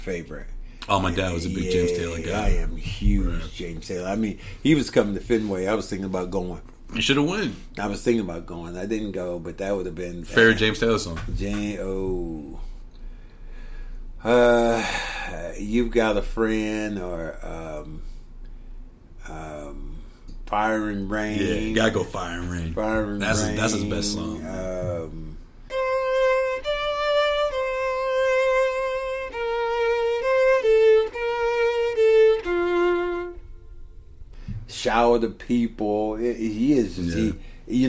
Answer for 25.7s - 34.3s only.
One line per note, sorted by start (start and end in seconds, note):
25.70 26.60 C5
26.64 27.51 D5
27.51 29.30 C5
29.32 30.21 A#4
30.22 30.62 C5
30.62 31.07 A4
31.13 31.95 A#4
31.95 32.40 A4
32.44 33.34 F4